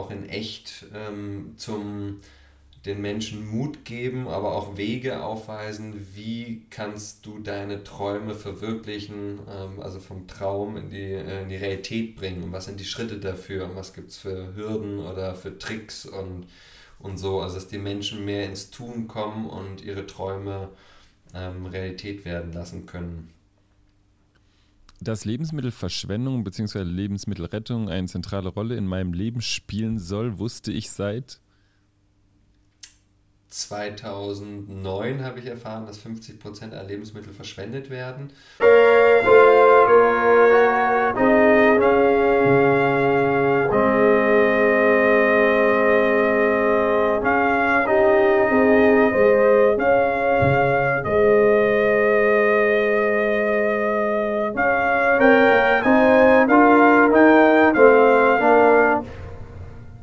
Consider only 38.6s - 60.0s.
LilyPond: <<
  \new Staff \with { instrumentName = "trumpet" } { \time 4/4 \tempo 4 = 94 f''2 cis''2 | dis''4 f''2. | dis''1~ | dis''4. f''4 dis''4.~ |
dis''4. f''2 dis''8~ | dis''1~ | dis''4 f''4 g''4 gis''4 | f''4 g''4 f''2 | }
  \new Staff \with { instrumentName = "horn" } { \time 4/4 cis''4 c''4 ais'2 | gis'1~ | gis'1~ | gis'2~ gis'8 g'4 gis'8~ |
gis'8 c''4 cis''2 c''8~ | c''1~ | c''4 cis''2 c''4 | ais'2 c''4 ais'4 | }
  \new Staff \with { instrumentName = "trombone" } { \time 4/4 ais'4 f'2 fis'4 | dis'4 cis'2. | c'1~ | c'4. cis'4 dis'4.~ |
dis'8 gis'2.~ gis'8~ | gis'1~ | gis'2 ais'4 dis'4 | f'4 dis'4 c'4 d'4 | }
  \new Staff \with { instrumentName = "tuba" } { \time 4/4 ais4 a4 ais2 | c'4 cis'4 cis2 | gis1~ | gis4. cis'2 c'8~ |
c'8 gis4 cis'4 cis4 gis8~ | gis1~ | gis4 cis'4 c'8 ais8 c'4 | d'4 dis'4 a4 ais4 | }
>>